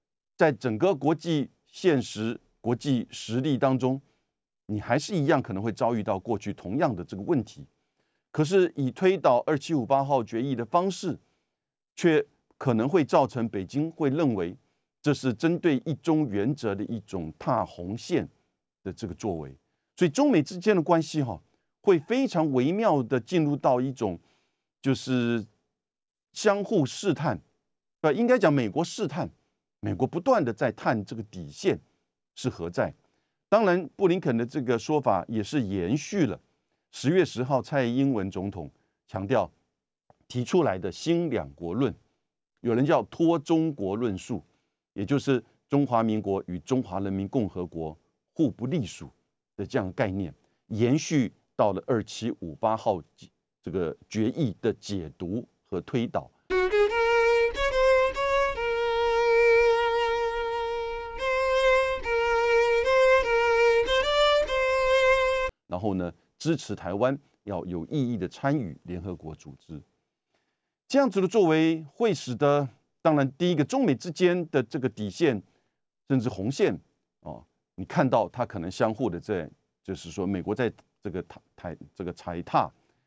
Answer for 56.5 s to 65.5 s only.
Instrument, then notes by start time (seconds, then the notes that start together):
violin
56.50 F#4
56.70 G#4
56.89 A#4
57.55 C#5
57.71 C5
58.14 C#5
58.55 A#4
61.18 C5
62.03 A#4
62.84 C5
63.23 A#4
63.86 C5
64.03 D5
64.47 C5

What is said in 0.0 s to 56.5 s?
在整个国际现实、国际实力当中，你还是一样可能会遭遇到过去同样的这个问题？可是以推倒二七五八号决议的方式，却可能会造成北京会认为这是针对一中原则的一种踏红线的这个作为。所以中美之间的关系哈，会非常微妙的进入到一种，就是相互试探，不应该讲美国试探，美国不断的在探这个底线是何在。当然，布林肯的这个说法也是延续了十月十号蔡英文总统强调提出来的新两国论，有人叫脱中国论述，也就是中华民国与中华人民共和国互不隶属。的这样概念延续到了二七五八号这个决议的解读和推导，